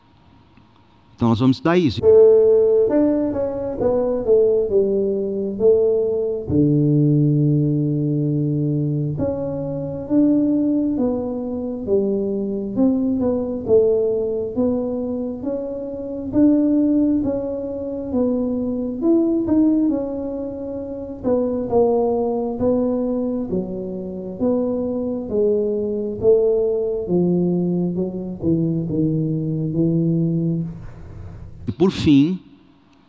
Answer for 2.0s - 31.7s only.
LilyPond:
\new Staff \with { instrumentName = "tuba" } { \time 4/4 \tempo 4 = 67 a4 d'8 cis'8 b8 a8 g4 | a4 d2. | cis'4 d'4 b4 g4 | c'8 b8 a4 b4 cis'4 |
d'4 cis'4 b4 e'8 dis'8 | cis'4. b8 ais4 b4 | fis4 b4 gis4 a4 | f4 fis8 e8 dis4 e4 | }